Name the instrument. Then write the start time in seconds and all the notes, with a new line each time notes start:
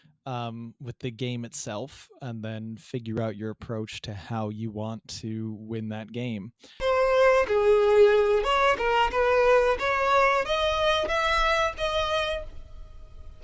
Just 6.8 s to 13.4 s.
violin
6.80 C5
7.47 G#4
8.43 C#5
8.78 A#4
9.11 B4
9.79 C#5
10.45 D#5
11.07 E5
11.77 D#5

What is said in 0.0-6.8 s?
um, with the game itself, and then figure out your approach to how you want to win that game.